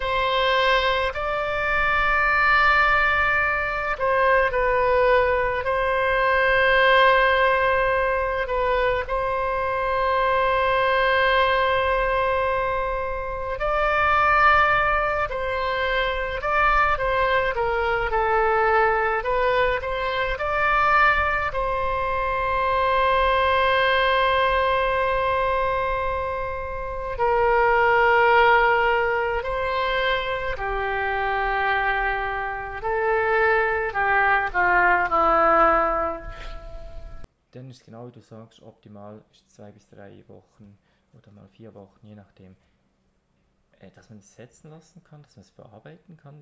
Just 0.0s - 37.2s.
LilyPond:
\new Staff \with { instrumentName = "oboe" } { \time 4/4 \tempo 4 = 53 c''4 d''2~ d''8 c''8 | b'4 c''2~ c''8 b'8 | c''1 | d''4. c''4 d''8 c''8 ais'8 |
a'4 b'8 c''8 d''4 c''4~ | c''1 | ais'2 c''4 g'4~ | g'4 a'4 g'8 f'8 e'4 | }